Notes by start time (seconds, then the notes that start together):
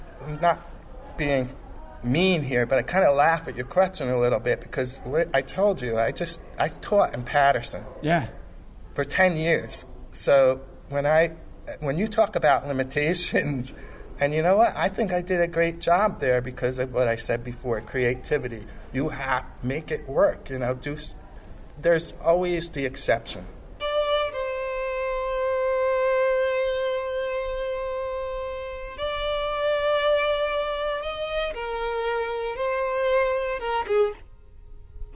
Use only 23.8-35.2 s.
23.80 D5
24.32 C5
28.97 D5
31.02 D#5
31.54 A#4
32.56 C5
33.59 A#4
33.87 G#4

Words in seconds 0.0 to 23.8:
I'm not being mean here, but I kind of laugh at your question a little bit because I told you I just I taught in Paterson yeah. for 10 years. So when I when you talk about limitations and you know what? I think I did a great job there because of what I said before, creativity. You have make it work, you know, do there's always the exception.